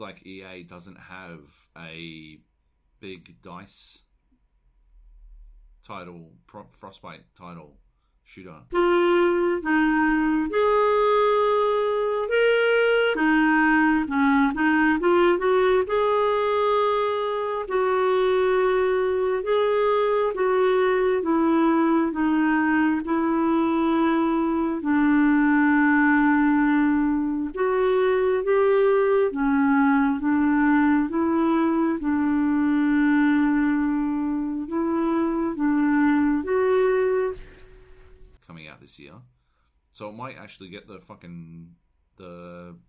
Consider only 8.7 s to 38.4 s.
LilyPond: \new Staff \with { instrumentName = "clarinet" } { \time 4/4 \tempo 4 = 67 f'4 dis'4 gis'2 | ais'4 dis'4 cis'8 dis'8 f'8 fis'8 | gis'2 fis'2 | gis'4 fis'4 e'4 dis'4 |
e'2 d'2~ | d'4 fis'4 g'4 cis'4 | d'4 e'4 d'2~ | d'4 e'4 d'4 fis'4 | }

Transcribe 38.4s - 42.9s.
coming out this year. So it might actually get the fucking the